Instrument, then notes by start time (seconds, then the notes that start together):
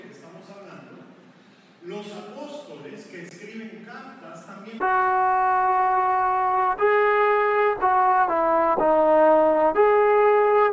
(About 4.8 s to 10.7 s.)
trombone
4.80 F#4
6.78 G#4
7.81 F#4
8.28 E4
8.79 D#4
9.74 G#4